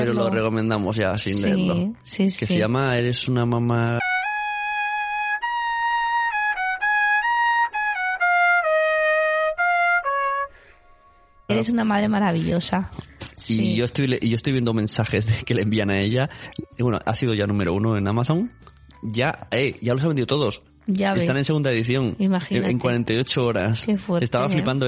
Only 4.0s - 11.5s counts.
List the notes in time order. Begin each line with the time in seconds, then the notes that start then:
4.00 F#5
4.23 G#5
5.41 A#5
6.31 G#5
6.55 F#5
6.80 G#5
7.22 A#5
7.72 G#5
7.95 F#5
8.19 F5
8.62 D#5
9.57 F5
10.03 C#5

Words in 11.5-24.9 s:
Eres una madre maravillosa. Y yo estoy yo estoy viendo mensajes de- que le envían a ella. Bueno, ha sido ya número uno en Amazon. Ya, eh, ya los ha vendido todos. Ya ves. Están en segunda edición. Imagínate. En 48 horas. Qué fuerte, Estaba ¿eh? flipando.